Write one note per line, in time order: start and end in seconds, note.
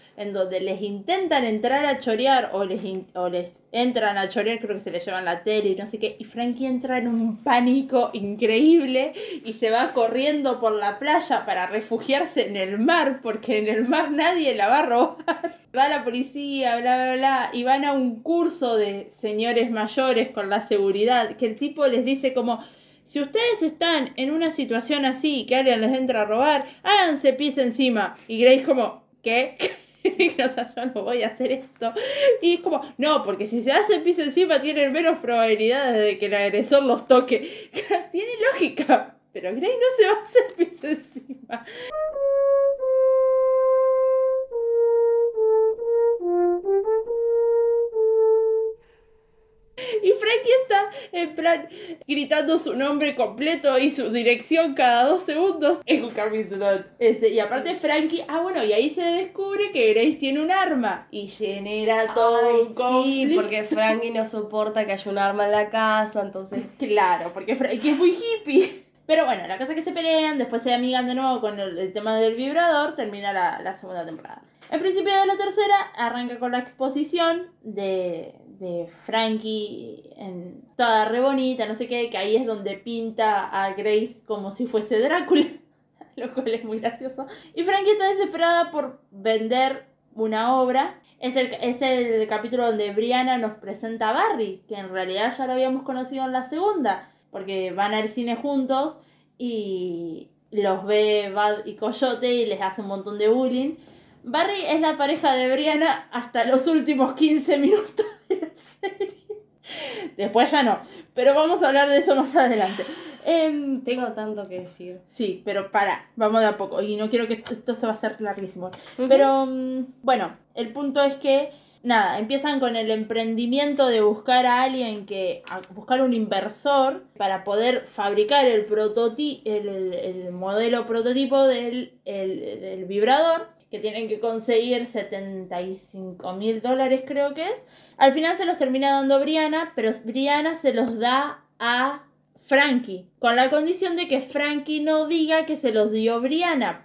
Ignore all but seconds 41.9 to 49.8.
41.90 42.11 D#5
42.12 42.76 C#5
42.78 44.49 C5
44.51 45.33 A#4
45.33 45.76 A4
45.78 46.20 A#4
46.20 46.62 F4
46.63 46.83 G4
46.83 47.05 A4
47.06 47.92 A#4
47.92 48.77 A4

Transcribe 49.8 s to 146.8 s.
Y Frankie está en plan gritando su nombre completo y su dirección cada dos segundos. Es un capítulo ese. Y aparte Frankie, ah bueno, y ahí se descubre que Grace tiene un arma. Y genera todo Ay, un sí, conflicto. porque Frankie no soporta que haya un arma en la casa, entonces... Claro, porque Frankie es muy hippie. Pero bueno, la cosa es que se pelean, después se amigan de nuevo con el, el tema del vibrador, termina la, la segunda temporada. El principio de la tercera arranca con la exposición de, de Frankie en toda re bonita, no sé qué, que ahí es donde pinta a Grace como si fuese Drácula, lo cual es muy gracioso. Y Frankie está desesperada por vender una obra. Es el, es el capítulo donde Brianna nos presenta a Barry, que en realidad ya lo habíamos conocido en la segunda, porque van al cine juntos y los ve Bad y Coyote y les hace un montón de bullying. Barry es la pareja de Brianna hasta los últimos 15 minutos de la serie. Después ya no, pero vamos a hablar de eso más adelante. Em, Tengo tanto que decir. Sí, pero para, vamos de a poco. Y no quiero que esto, esto se va a hacer larguísimo. Pero mm, bueno, el punto es que, nada, empiezan con el emprendimiento de buscar a alguien que, buscar un inversor para poder fabricar el prototi el, el- el modelo prototipo del, el- del vibrador. Que tienen que conseguir 75 mil dólares, creo que es. Al final se los termina dando Brianna, pero Brianna se los da a Frankie, con la condición de que Frankie no diga que se los dio Brianna,